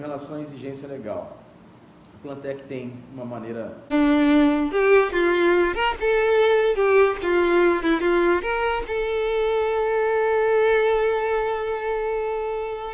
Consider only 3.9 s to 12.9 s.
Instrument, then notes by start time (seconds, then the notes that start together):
violin
3.90 D4
4.71 G4
5.12 F4
5.74 A#4
6.00 A4
6.75 G4
7.22 F4
7.82 E4
8.00 F4
8.42 A#4
8.87 A4